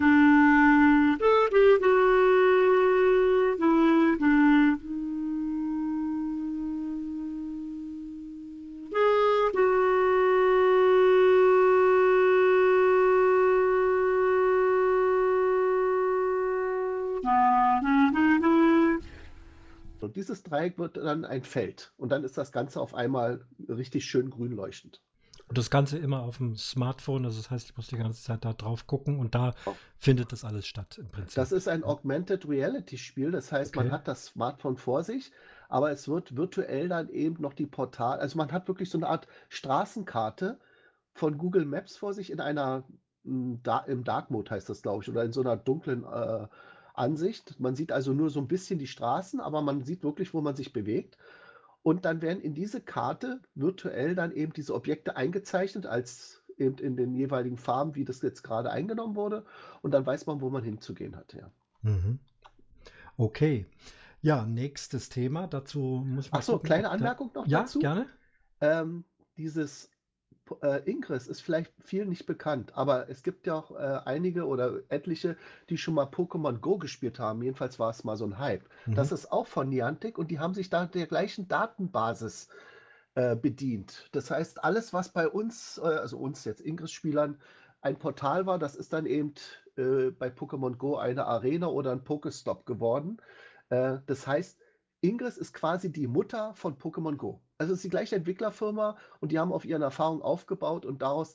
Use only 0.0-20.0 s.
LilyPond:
\new Staff \with { instrumentName = "clarinet" } { \time 4/4 \tempo 4 = 101 d'2 a'8 g'8 fis'4~ | fis'2 e'4 d'4 | dis'1~ | dis'2. gis'4 |
fis'1~ | fis'1~ | fis'1~ | fis'4 b4 cis'8 dis'8 e'4 | }